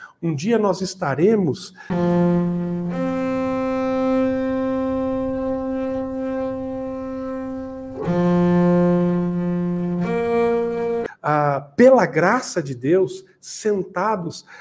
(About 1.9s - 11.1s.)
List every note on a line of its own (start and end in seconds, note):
1.90 2.92 F3
2.92 8.00 C4
8.06 10.04 F3
10.04 11.06 A#3